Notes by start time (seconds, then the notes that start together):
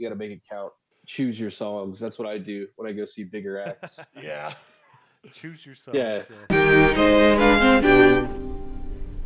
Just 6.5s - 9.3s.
6.50 D#3 D#4 G4 G5
6.95 G#3 C5 D#5
7.36 D4 B4 F5
7.59 C4 C5
7.81 B2 D4 G4 G5